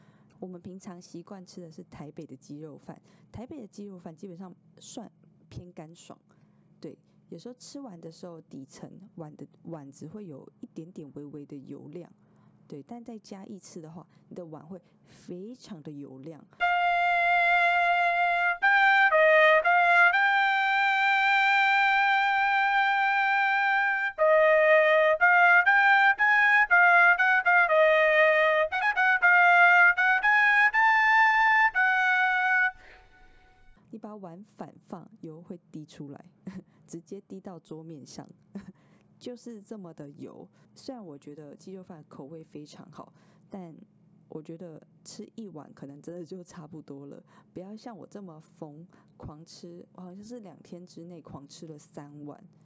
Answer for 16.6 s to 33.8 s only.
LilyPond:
\new Staff \with { instrumentName = "trumpet" } { \time 4/4 \tempo 4 = 119 f''1 | g''4 dis''4 f''4 g''4~ | g''1~ | g''2. dis''4~ |
dis''4 f''4 g''4 gis''4 | f''4 fis''8 f''8 dis''2 | fis''16 gis''16 fis''8 f''4. fis''8 gis''4 | a''2 fis''2 | }